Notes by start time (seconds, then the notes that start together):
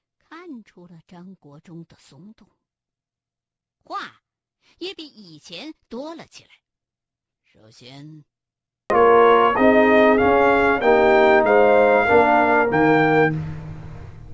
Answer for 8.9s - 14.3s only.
8.90 A#3 F4 A#4 C#5
9.54 C4 D#4 G#4 D#5
10.18 C#4 F5
10.80 A#3 D#4 G4 G5
11.43 G#3 C5 F5
12.04 A#3 D4 A#4
12.67 D#3 A#3 G5